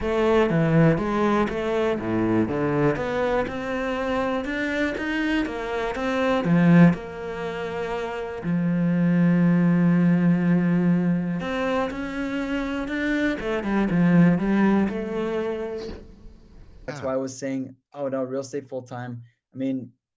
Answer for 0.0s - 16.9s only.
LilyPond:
\new Staff \with { instrumentName = "cello" } { \time 4/4 \tempo 4 = 121 a4 e4 gis4 a4 | a,4 d4 b4 c'4~ | c'4 d'4 dis'4 ais4 | c'4 f4 ais2~ |
ais4 f2.~ | f2. c'4 | cis'2 d'4 a8 g8 | f4 g4 a2 | }